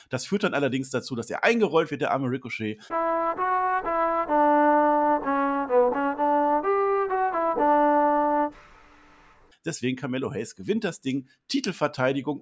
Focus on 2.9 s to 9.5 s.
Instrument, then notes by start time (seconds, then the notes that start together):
trombone
2.90 E4
3.37 F#4
3.85 E4
4.28 D4
5.24 C#4
5.68 B3
5.93 C#4
6.17 D4
6.63 G4
7.09 F#4
7.32 E4
7.58 D4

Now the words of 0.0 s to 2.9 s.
Das führt dann allerdings dazu, dass er eingerollt wird, der arme Ricochet.